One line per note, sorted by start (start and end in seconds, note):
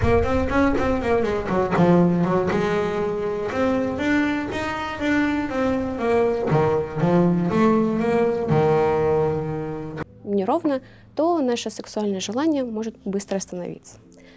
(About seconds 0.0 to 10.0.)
0.02 0.23 A#3
0.23 0.48 C4
0.49 0.74 C#4
0.78 1.02 C4
1.02 1.22 A#3
1.22 1.47 G#3
1.48 1.73 F#3
1.76 2.24 F3
2.24 2.49 F#3
2.50 3.50 G#3
3.51 3.98 C4
3.98 4.48 D4
4.51 4.99 D#4
4.99 5.49 D4
5.49 5.98 C4
5.98 6.48 A#3
6.50 7.00 D#3
7.00 7.50 F3
7.50 7.99 A3
7.99 8.49 A#3
8.49 9.99 D#3